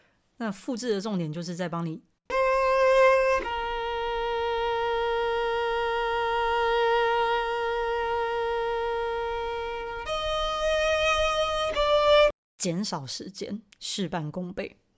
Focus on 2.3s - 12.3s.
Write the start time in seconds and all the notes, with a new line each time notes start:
2.30 C5
3.43 A#4
10.05 D#5
11.74 D5